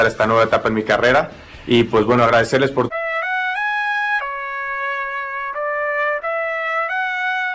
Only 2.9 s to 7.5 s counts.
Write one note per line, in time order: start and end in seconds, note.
2.90 3.22 E5
3.22 3.55 F#5
3.55 4.20 G#5
4.20 5.53 C#5
5.54 6.20 D5
6.22 6.89 E5
6.89 7.54 F#5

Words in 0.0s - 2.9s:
esta nueva etapa en mi carrera y pues bueno, agradecerles por